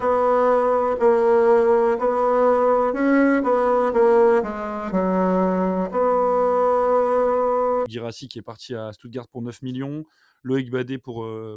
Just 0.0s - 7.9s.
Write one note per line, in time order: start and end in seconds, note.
0.00 0.96 B3
0.99 1.98 A#3
1.99 2.93 B3
2.93 3.42 C#4
3.42 3.92 B3
3.93 4.42 A#3
4.42 4.91 G#3
4.91 5.90 F#3
5.91 7.86 B3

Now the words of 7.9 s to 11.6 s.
Girassi qui est parti à Stuttgart pour 9 millions, Loïc Badé pour,